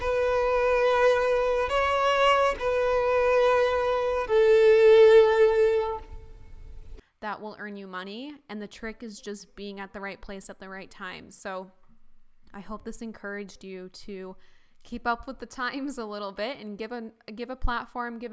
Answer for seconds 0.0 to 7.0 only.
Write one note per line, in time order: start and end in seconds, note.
0.00 1.69 B4
1.69 2.54 C#5
2.59 4.27 B4
4.27 5.98 A4